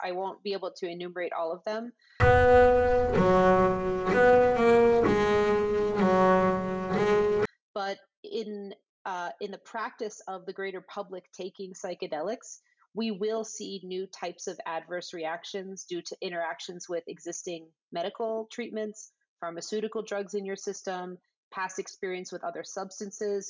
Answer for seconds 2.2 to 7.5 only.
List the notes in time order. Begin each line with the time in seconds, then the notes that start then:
2.20 B3
3.16 F#3
4.12 B3
4.56 A#3
5.06 G#3
6.00 F#3
6.96 G#3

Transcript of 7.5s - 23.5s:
but in uh, in the practice of the greater public taking psychedelics, we will see new types of adverse reactions due to interactions with existing medical treatments, pharmaceutical drugs in your system, past experience with other substances.